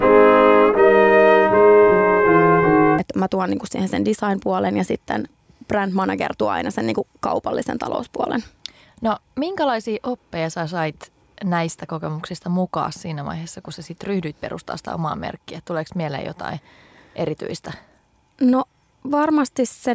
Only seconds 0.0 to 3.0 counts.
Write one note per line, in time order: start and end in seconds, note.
0.00 0.75 G#3
0.00 0.73 C4
0.00 0.73 D#4
0.00 0.75 G#4
0.73 1.50 G3
0.73 2.23 D#4
0.73 1.48 A#4
0.73 1.51 D#5
1.50 1.88 G#3
1.50 2.99 G#4
1.50 2.99 C5
1.88 2.25 F#3
2.25 2.62 E3
2.25 2.62 F4
2.62 2.99 D#3
2.62 2.99 F#4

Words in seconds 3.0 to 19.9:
että mä tuon niin kuin siihen sen design-puolen ja sitten brand manager tuo aina sen niin kuin kaupallisen talouspuolen. No, minkälaisia oppeja sä sait näistä kokemuksista mukaan siinä vaiheessa, kun sä sitten ryhdyit perustaa sitä omaa merkkiä? Tuleeko mieleen jotain erityistä? No varmasti se